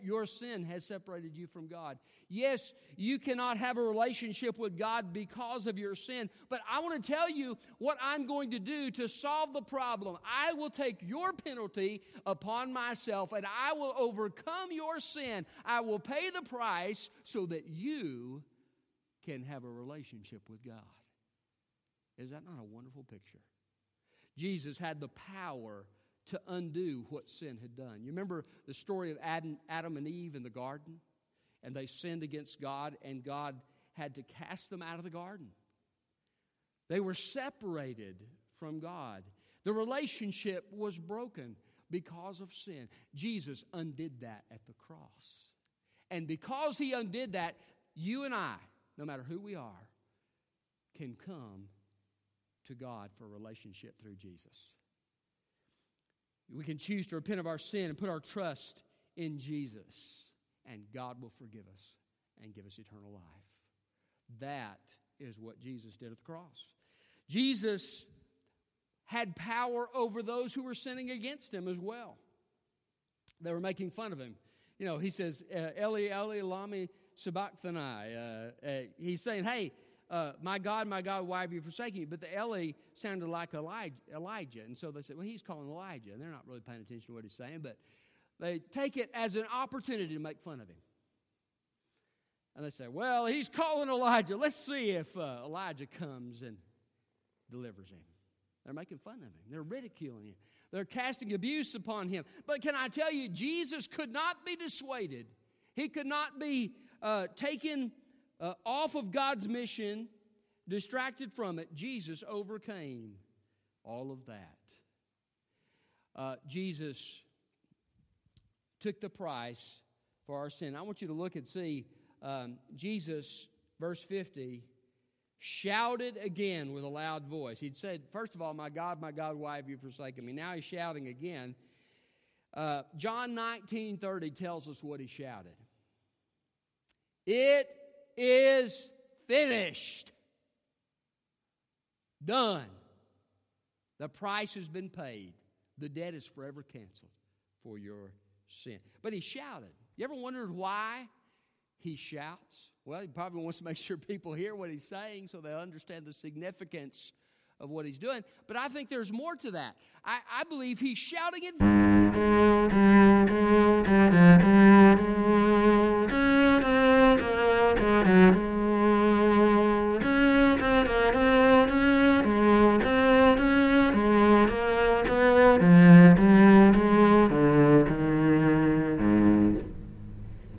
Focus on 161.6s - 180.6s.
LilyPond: \new Staff \with { instrumentName = "cello" } { \time 4/4 \tempo 4 = 107 gis,4 gis4 g4 gis4 | g8 f8 g4 gis2 | cis'4 c'4 ais4 gis8 fis8 | gis2. cis'4 |
c'8 ais8 c'4 cis'4 gis4 | c'4 cis'4 gis4 ais4 | b4 f4 g4 gis4 | d4 dis2 gis,4 | }